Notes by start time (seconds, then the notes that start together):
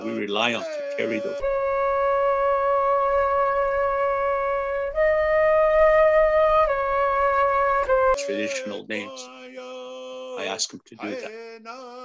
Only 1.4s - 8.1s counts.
1.40 C#5
4.93 D#5
6.67 C#5
7.87 C5